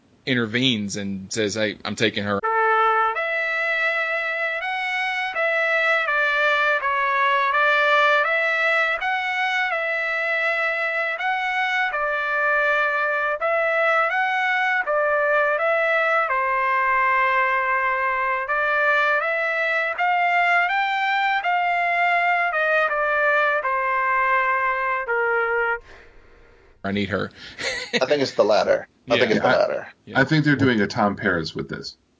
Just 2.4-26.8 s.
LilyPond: \new Staff \with { instrumentName = "trumpet" } { \time 4/4 \tempo 4 = 82 a'4 e''2 fis''4 | e''4 d''4 cis''4 d''4 | e''4 fis''4 e''2 | fis''4 d''2 e''4 |
fis''4 d''4 e''4 c''4~ | c''2 d''4 e''4 | f''4 g''4 f''4. dis''8 | d''4 c''2 ais'4 | }